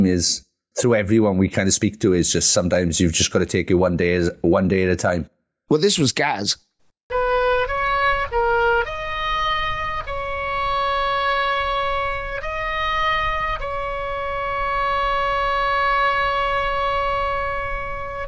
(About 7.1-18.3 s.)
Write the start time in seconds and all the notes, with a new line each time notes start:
7.10 B4
7.67 C#5
8.31 A#4
8.85 D#5
10.06 C#5
12.41 D#5
13.60 C#5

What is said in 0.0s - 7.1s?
Is through everyone we kind of speak to is just sometimes you've just got to take it one day, as- one day at a time. Well, this was Gaz.